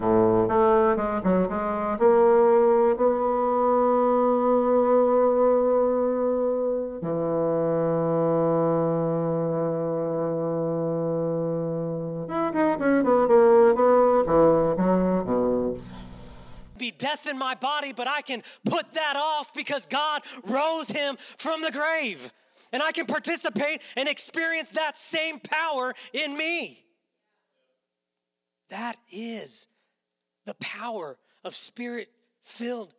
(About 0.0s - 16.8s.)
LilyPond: \new Staff \with { instrumentName = "bassoon" } { \time 4/4 \tempo 4 = 122 a,4 a4 gis8 fis8 gis4 | ais2 b2~ | b1~ | b2~ b16 e4.~ e16~ |
e1~ | e1~ | e4 e'8 dis'8 cis'8 b8 ais4 | b4 e4 fis4 b,4 | }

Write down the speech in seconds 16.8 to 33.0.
be death in my body, but I can put that off because God rose him from the grave. And I can participate and experience that same power in me. That is the power of spirit filled